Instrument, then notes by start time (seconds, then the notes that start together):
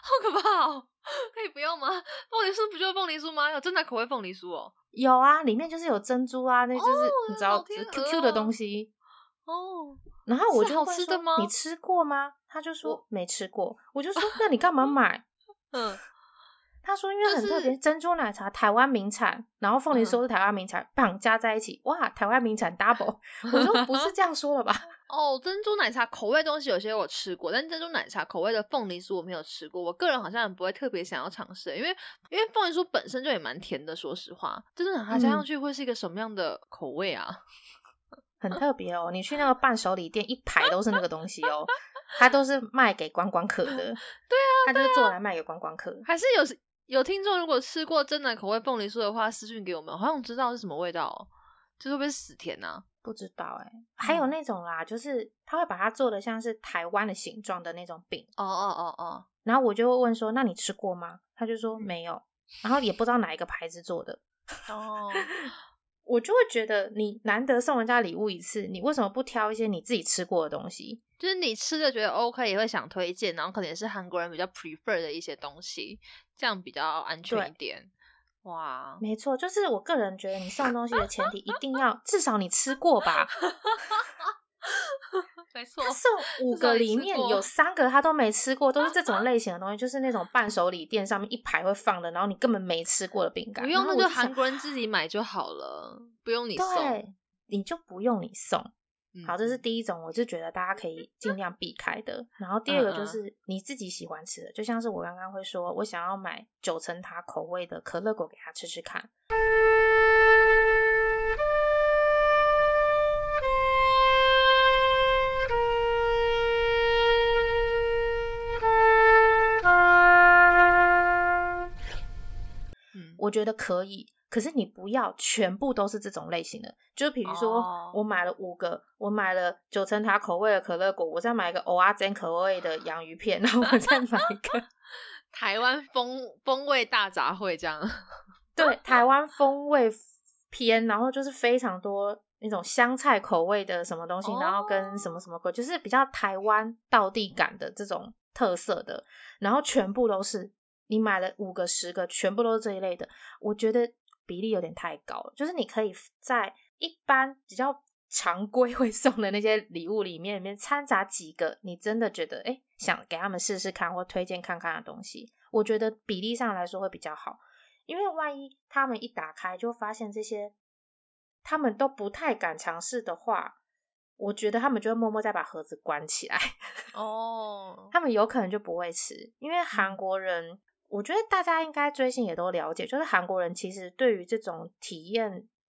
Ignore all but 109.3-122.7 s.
oboe
109.30 A4
111.37 D5
113.41 C5
115.48 A#4
118.62 A4
119.62 F4